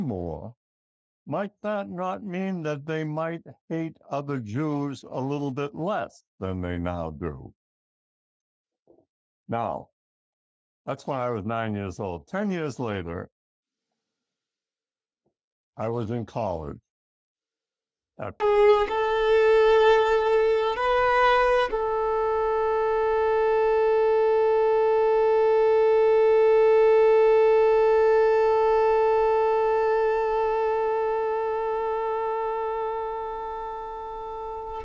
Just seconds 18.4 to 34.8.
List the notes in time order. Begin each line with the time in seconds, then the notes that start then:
18.40 G#4
18.88 A4
20.76 B4
21.71 A4